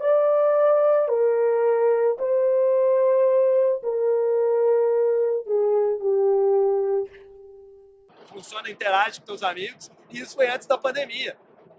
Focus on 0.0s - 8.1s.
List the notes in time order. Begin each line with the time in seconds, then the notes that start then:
0.00 D5
1.08 A#4
2.18 C5
3.82 A#4
5.45 G#4
6.00 G4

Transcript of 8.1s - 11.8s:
funciona, interage com teus amigos. E isso foi antes da pandemia.